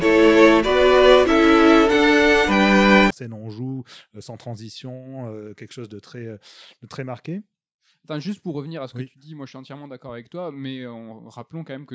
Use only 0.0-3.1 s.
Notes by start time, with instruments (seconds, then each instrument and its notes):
0.00 cello A3, viola E4, violin A4 C#5
0.63 cello B3, viola F#4, violin B4 D5
1.25 cello C#4, viola E4, violin A4 E5
1.88 viola D4, cello D4, violin F#5
2.47 cello G3, violin B4 G5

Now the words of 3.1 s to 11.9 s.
scène on joue euh, sans transition quelque chose de très de très marqué Attends, juste pour revenir à ce que Oui. tu dis, moi je suis entièrement d'accord avec toi, mais en rappelons quand même que